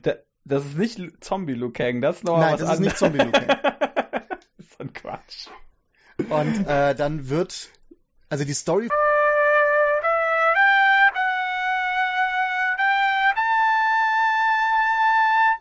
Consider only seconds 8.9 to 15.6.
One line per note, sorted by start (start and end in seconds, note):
8.90 10.01 D5
10.02 10.55 E5
10.55 11.10 G5
11.14 12.77 F#5
12.77 13.33 G5
13.35 15.58 A5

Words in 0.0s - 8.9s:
da- Das ist nicht Zombie Liu Kang, das ist noch Nein, was das ist nicht Zombie Liu Kang. das ist so ein Quatsch. Und äh, dann wird, also die Story